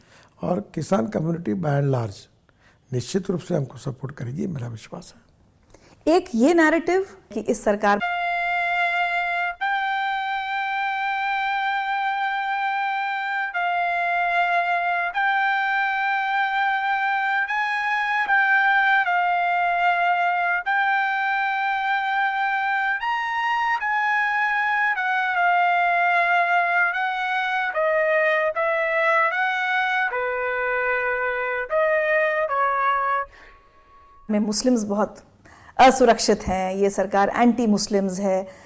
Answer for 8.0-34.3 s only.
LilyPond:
\new Staff \with { instrumentName = "trumpet" } { \time 4/4 \tempo 4 = 76 f''2 g''2~ | g''2. f''4~ | f''4 g''2. | gis''4 g''4 f''2 |
g''2. ais''4 | gis''4. fis''8 f''2 | fis''4 dis''4 e''4 fis''4 | b'2 dis''4 cis''4 | }